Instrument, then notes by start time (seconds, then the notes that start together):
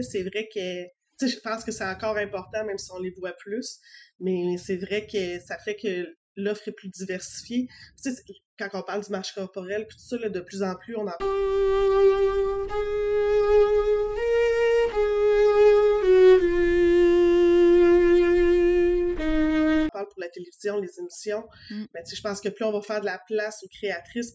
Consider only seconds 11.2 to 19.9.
viola
11.20 G4
12.69 G#4
14.16 A#4
14.92 G#4
16.02 F#4
16.39 F4
19.18 D#4